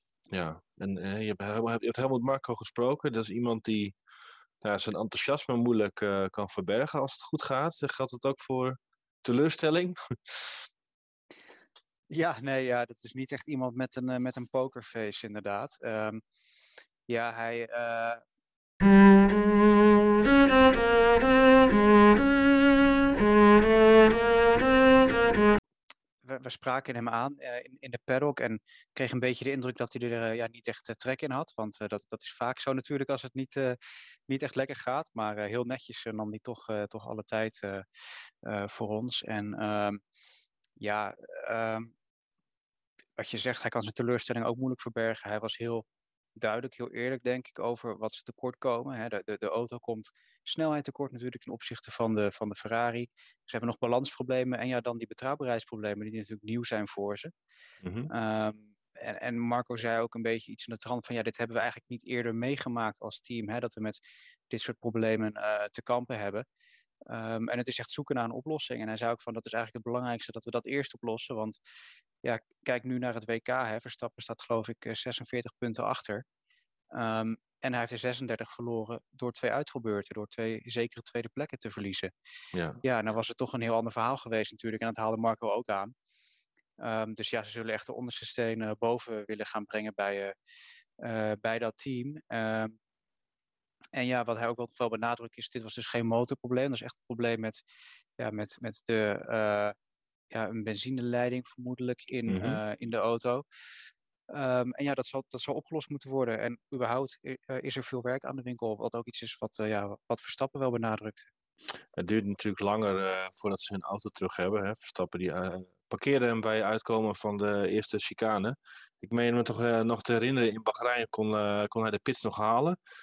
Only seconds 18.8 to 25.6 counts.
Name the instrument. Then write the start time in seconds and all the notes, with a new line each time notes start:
cello
18.81 G3
19.30 G#3
20.25 C#4
20.49 C4
20.74 A#3
21.21 C4
21.71 G#3
22.17 C#4
23.19 G#3
23.63 A3
24.11 A#3
24.60 C4
25.10 A#3
25.35 G#3